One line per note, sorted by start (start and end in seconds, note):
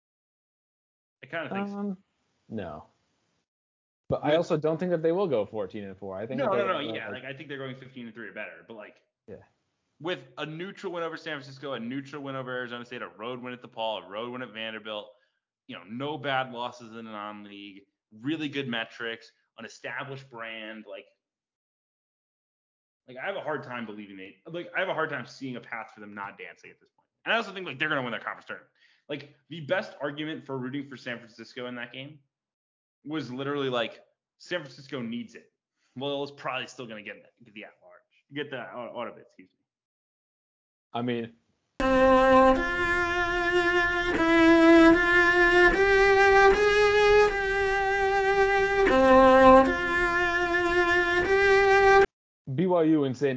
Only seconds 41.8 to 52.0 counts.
41.80 42.56 C4
42.56 44.14 F4
44.17 44.94 E4
44.94 45.73 F4
45.73 46.52 G4
46.54 47.29 G#4
47.29 48.87 G4
48.89 49.66 C4
49.66 51.24 F4
51.25 52.04 G4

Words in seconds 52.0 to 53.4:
BYU and St.